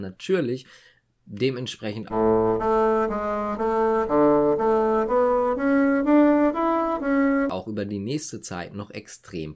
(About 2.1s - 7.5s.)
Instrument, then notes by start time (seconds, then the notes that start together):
bassoon
2.10 A2
2.59 A3
3.09 G#3
3.57 A3
4.07 D3
4.57 A3
5.07 B3
5.56 C#4
6.04 D4
6.53 E4
7.00 C#4